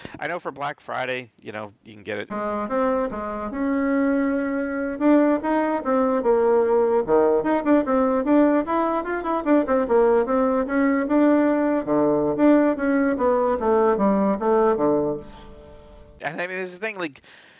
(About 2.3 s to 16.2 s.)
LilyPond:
\new Staff \with { instrumentName = "bassoon" } { \time 4/4 \tempo 4 = 149 gis4 c'4 gis4 cis'4~ | cis'2~ cis'8. d'4 dis'16~ | dis'8. c'4 ais2 dis16~ | dis8. dis'8 d'8 c'4 d'4 e'16~ |
e'8. f'8 e'8 d'8 c'8 ais4 c'16~ | c'8. cis'4 d'2 d16~ | d4 d'4 cis'4 b4 | a4 g4 a4 d4 | }